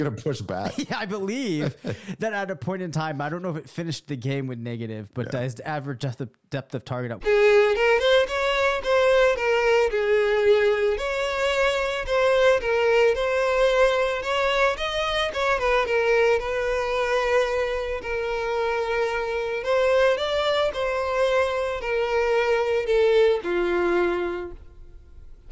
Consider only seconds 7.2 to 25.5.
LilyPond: \new Staff \with { instrumentName = "violin" } { \time 4/4 \tempo 4 = 111 gis'4 ais'8 c''8 cis''4 c''4 | ais'4 gis'2 cis''4~ | cis''4 c''4 ais'4 c''4~ | c''4 cis''4 dis''4 cis''8 b'8 |
ais'4 b'2. | ais'2. c''4 | d''4 c''2 ais'4~ | ais'4 a'4 f'2 | }